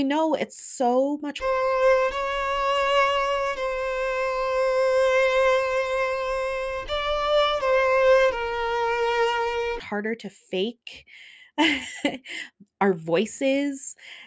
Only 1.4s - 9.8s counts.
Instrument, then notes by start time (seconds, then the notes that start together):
violin
1.40 C5
2.11 C#5
3.56 C5
6.88 D5
7.60 C5
8.31 A#4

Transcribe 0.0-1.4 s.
know it's so much